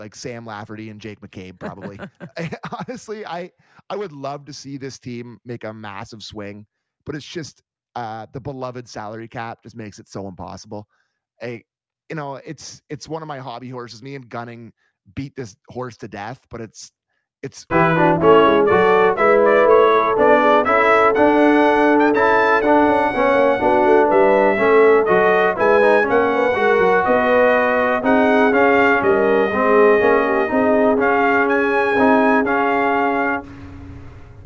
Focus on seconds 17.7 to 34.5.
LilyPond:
<<
  \new Staff \with { instrumentName = "trumpet" } { \time 4/4 \tempo 4 = 122 b'4 cis''4 d''4 e''8 d''8 | cis''4 d''4 e''4 fis''4~ | fis''8. g''16 a''4 fis''2~ | fis''4 e''2 dis''4 |
gis''4 fis''2 dis''4~ | dis''4 fis''4 f''4 dis''4~ | dis''2. f''4 | gis''2 f''2 | }
  \new Staff \with { instrumentName = "horn" } { \time 4/4 g'8 fis'8 e'4 a'4 b'4~ | b'8 a'4 gis'8 a'2~ | a'2. cis''4 | fis'4 b'4 a'2 |
b'4 cis''8 b'8 ais'4 b'4~ | b'4 gis'2 ais'4 | gis'4. g'8 gis'2~ | gis'1 | }
  \new Staff \with { instrumentName = "trombone" } { \time 4/4 e'8 d'8 cis'4 fis'4 e'4~ | e'4 d'4 e'4 d'4~ | d'4 e'4 d'4 cis'4 | d'2 cis'4 fis'4 |
e'8 dis'8 cis'4 fis'2~ | fis'4 dis'4 cis'2 | c'4 cis'4 dis'4 cis'4~ | cis'4 dis'4 cis'2 | }
  \new Staff \with { instrumentName = "tuba" } { \time 4/4 e4 a8 gis8 fis4 gis4 | a4 b4 cis'4 d'4~ | d'4 cis'4 d'8 cis'8 b8 ais8 | b8 a8 g4 a4 fis4 |
gis4 ais4 gis8 fis8 b4~ | b4 c'4 cis'4 g4 | gis4 ais4 c'4 cis'4~ | cis'4 c'4 cis'2 | }
>>